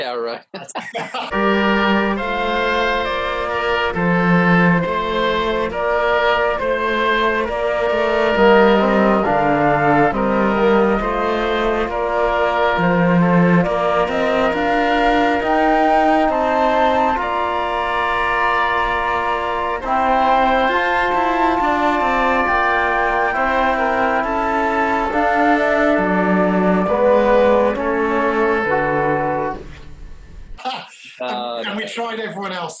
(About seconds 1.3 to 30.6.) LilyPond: <<
  \new Staff \with { instrumentName = "flute" } { \time 4/4 \tempo 4 = 68 d''4 f''4 d''4 c''4~ | c''4 d''4 c''4 d''4 | dis''4 f''4 dis''2 | d''4 c''4 d''8 dis''8 f''4 |
g''4 a''4 ais''2~ | ais''4 g''4 a''2 | g''2 a''4 f''8 e''8 | d''2 cis''4 b'4 | }
  \new Staff \with { instrumentName = "oboe" } { \time 4/4 ais'4 c''4. ais'8 a'4 | c''4 ais'4 c''4 ais'4~ | ais'4. a'8 ais'4 c''4 | ais'4. a'8 ais'2~ |
ais'4 c''4 d''2~ | d''4 c''2 d''4~ | d''4 c''8 ais'8 a'2~ | a'4 b'4 a'2 | }
  \new Staff \with { instrumentName = "trombone" } { \time 4/4 g'4 f'2.~ | f'1 | ais8 c'8 d'4 c'8 ais8 f'4~ | f'1 |
dis'2 f'2~ | f'4 e'4 f'2~ | f'4 e'2 d'4~ | d'4 b4 cis'4 fis'4 | }
  \new Staff \with { instrumentName = "cello" } { \time 4/4 g4 a4 ais4 f4 | a4 ais4 a4 ais8 a8 | g4 d4 g4 a4 | ais4 f4 ais8 c'8 d'4 |
dis'4 c'4 ais2~ | ais4 c'4 f'8 e'8 d'8 c'8 | ais4 c'4 cis'4 d'4 | fis4 gis4 a4 d4 | }
>>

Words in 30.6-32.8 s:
Uh, and we tried everyone else.